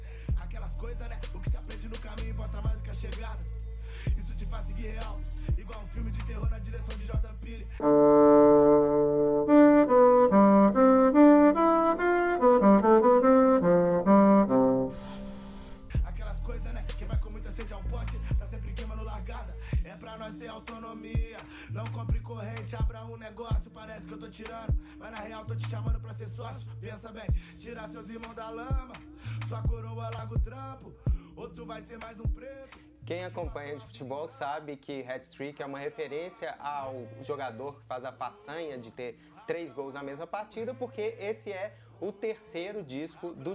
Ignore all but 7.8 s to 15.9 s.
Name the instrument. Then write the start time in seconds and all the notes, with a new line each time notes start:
bassoon
7.80 D3
9.46 D4
9.87 B3
10.30 G3
10.74 C4
11.12 D4
11.54 E4
11.97 F4
12.39 B3
12.60 G3
12.81 A3
13.01 B3
13.21 C4
13.61 F3
14.04 G3
14.46 C3